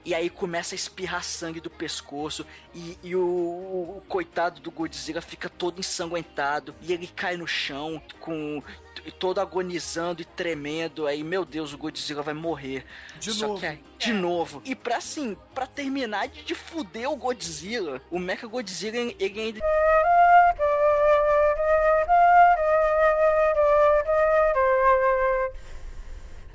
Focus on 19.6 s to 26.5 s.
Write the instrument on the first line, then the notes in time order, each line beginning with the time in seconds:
flute
19.60 D#5
20.03 F5
20.58 D5
21.55 D#5
22.07 F5
22.56 D#5
23.54 D5
24.04 D#5
24.54 C5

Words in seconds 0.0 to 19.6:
E aí começa a espirrar sangue do pescoço e, e o, o coitado do Godzilla fica todo ensanguentado e ele cai no chão com todo agonizando e tremendo. Aí, meu Deus, o Godzilla vai morrer. De Só novo. que aí- de novo. E pra assim, pra terminar de, de fuder o Godzilla, o Mecha Godzilla ele ainda